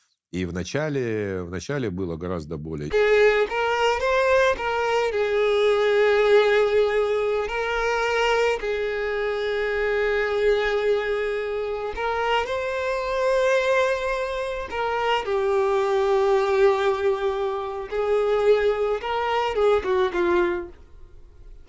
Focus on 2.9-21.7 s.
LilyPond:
\new Staff \with { instrumentName = "violin" } { \time 4/4 \tempo 4 = 108 gis'4 ais'4 c''4 ais'4 | gis'1~ | gis'16 ais'2 gis'4.~ gis'16~ | gis'1~ |
gis'16 ais'4 c''2~ c''8.~ | c''4~ c''16 ais'4 g'4.~ g'16~ | g'2. gis'4~ | gis'4 ais'4 gis'8 fis'8 f'4 | }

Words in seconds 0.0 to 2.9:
И в начале, в начале было гораздо более...